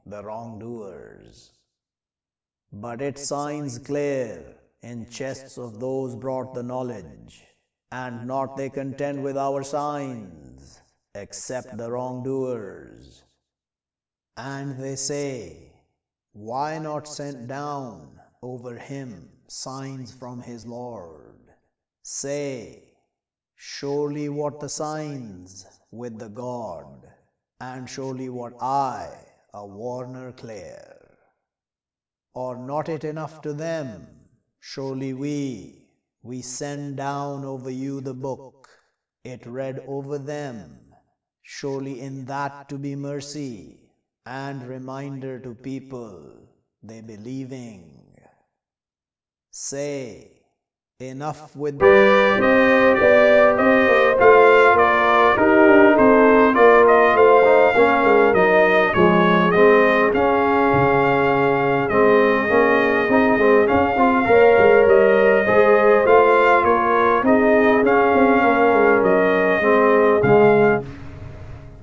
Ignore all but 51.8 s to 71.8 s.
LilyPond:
<<
  \new Staff \with { instrumentName = "trumpet" } { \time 4/4 \tempo 4 = 101 d''4 dis''4 d''4 dis''4 | f''4 d''4 ais'4 c''4 | d''8 dis''8 f''2 dis''4 | cis''4 dis''4 f''2~ |
f''4 dis''2. | f''2 dis''2 | f''4 cis''4 dis''4 f''4~ | f''4 dis''2 f''4 | }
  \new Staff \with { instrumentName = "horn" } { \time 4/4 b'4 c''4 d''4 c''4~ | c''4 ais'4 g'4 a'4 | ais'4 c''4 ais'2 | gis'1~ |
gis'1~ | gis'4 cis''2 c''4~ | c''4 ais'4 gis'2 | ais'2 gis'2 | }
  \new Staff \with { instrumentName = "trombone" } { \time 4/4 g'1 | f'2 dis'2 | f'4. dis'8 cis'4 dis'4 | gis4 c'4 cis'2~ |
cis'4 c'4 cis'4 dis'8 c'8 | cis'8 f'8 ais'2 gis'4 | f'2 dis'4 cis'4~ | cis'2 c'4 gis4 | }
  \new Staff \with { instrumentName = "tuba" } { \time 4/4 g4 c'4 b4 c'8 ais8 | a4 ais4 dis'8 d'8 c'4 | ais4 a4 ais8 gis8 fis4 | f4 gis4 cis'4 cis4~ |
cis4 gis4 ais4 c'8 gis8 | cis'8 c'8 ais8 gis8 g4 gis4 | a4 ais4 c'4 cis'8 c'8 | ais8 gis8 fis4 gis4 cis4 | }
>>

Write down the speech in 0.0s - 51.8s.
the wrongdoers. But it signs clear in chests of those brought the knowledge, and not they contend with our signs except the wrongdoers. And they say, Why not send down over him signs from his Lord? Say, Surely what the signs with the God, and surely what I, a warner, clear. Or not it enough to them? Surely we, we send down over you the book, it read over them Surely in that to be mercy and reminder to people they believing. Say, enough with